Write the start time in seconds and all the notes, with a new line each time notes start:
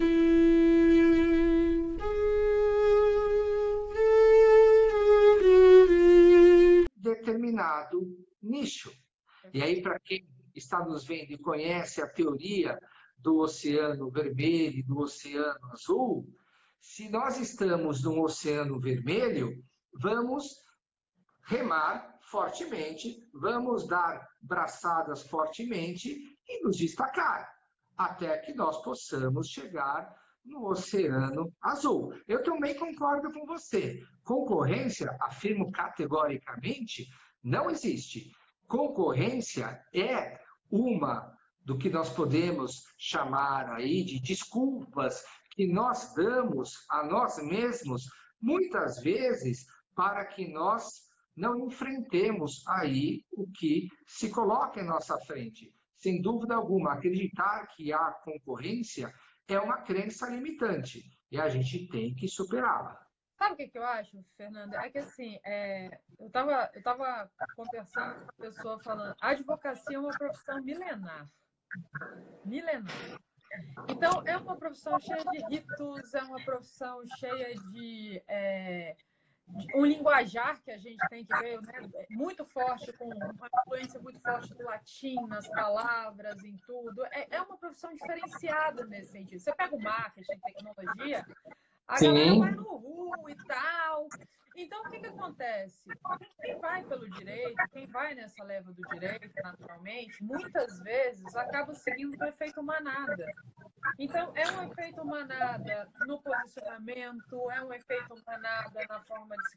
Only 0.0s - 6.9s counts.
0.00 E4
1.99 G#4
3.95 A4
4.90 G#4
5.41 F#4
5.87 F4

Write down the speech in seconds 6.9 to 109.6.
determinado nicho. E aí, para quem está nos vendo e conhece a teoria do oceano vermelho e do oceano azul, se nós estamos num oceano vermelho, vamos remar fortemente, vamos dar braçadas fortemente e nos destacar, até que nós possamos chegar no oceano azul. Eu também concordo com você. Concorrência, afirmo categoricamente, não existe. Concorrência é uma do que nós podemos chamar aí de desculpas que nós damos a nós mesmos, muitas vezes, para que nós não enfrentemos aí o que se coloca em nossa frente. Sem dúvida alguma, acreditar que há concorrência é uma crença limitante e a gente tem que superá-la. Sabe o que, eu acho, Fernanda? É que assim, é, eu estava eu tava conversando com uma pessoa falando, a advocacia é uma profissão milenar. Milenar. Então, é uma profissão cheia de ritos, é uma profissão cheia de. É, um linguajar que a gente tem que ver né, muito forte, com uma influência muito forte do latim nas palavras, em tudo. É, é uma profissão diferenciada nesse sentido. Você pega o marketing, tecnologia, a Sim. galera vai no RU e tal. Então, o que, que acontece? Quem vai pelo direito, quem vai nessa leva do direito, naturalmente, muitas vezes acaba seguindo o efeito manada. Então, é um efeito manada no posicionamento, é um efeito manada na forma de se